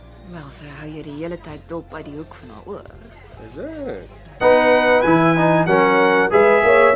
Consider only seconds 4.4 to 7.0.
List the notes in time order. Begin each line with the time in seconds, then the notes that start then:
4.40 B3 D#4 B4 F#5
5.01 E3 E4 G#5
5.36 D#4
5.66 F#3 C#4 A#4 F#5
6.30 G#3 G#4 B4 E5
6.63 A#3 C#5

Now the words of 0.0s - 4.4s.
Wel, sy hou jy die hele tyd dop uit die hoek van haar oor. Is dit